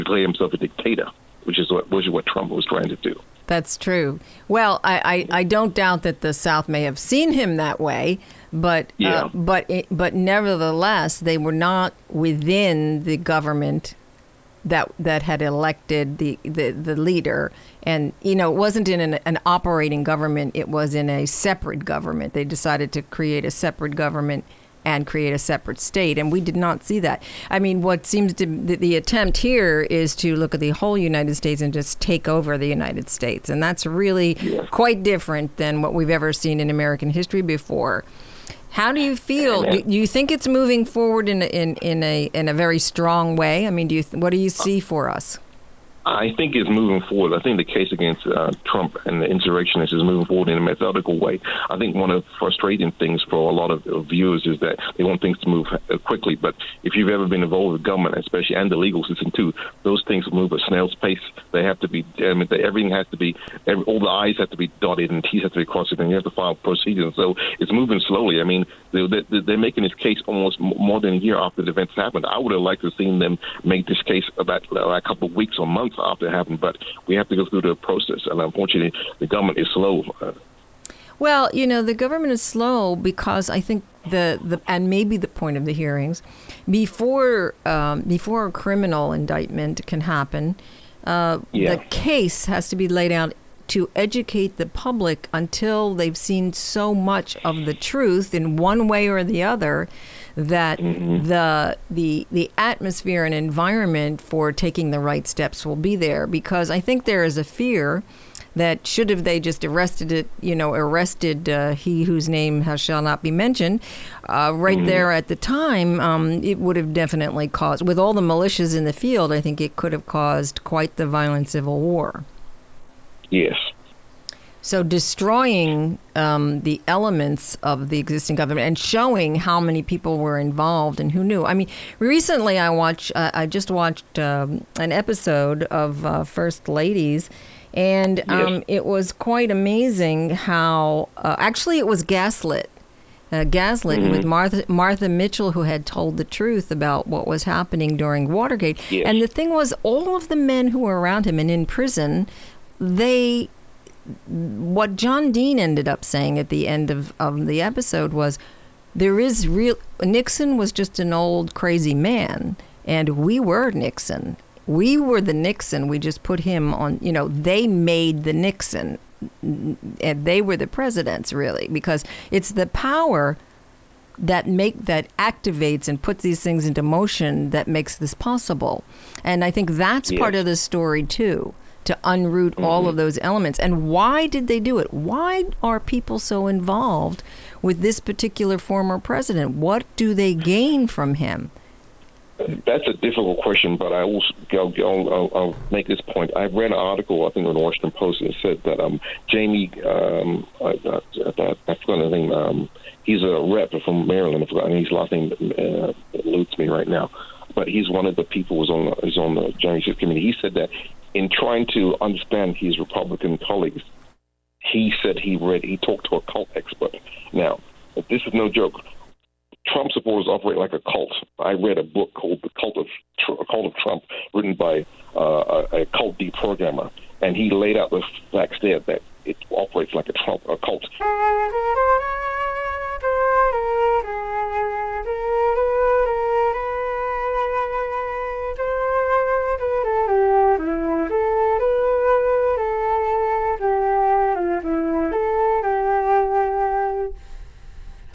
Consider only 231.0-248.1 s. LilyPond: \new Staff \with { instrumentName = "flute" } { \time 4/4 \tempo 4 = 119 gis'4 ais'8 c''8 cis''2 | c''4 ais'4 gis'2 | ais'4 b'4 ais'4 b'4~ | b'2. c''4~ |
c''4 b'8 a'8 g'4 e'4 | a'4 b'2 a'4~ | a'4 g'4. f'8 e'4 | a'4 g'2. | }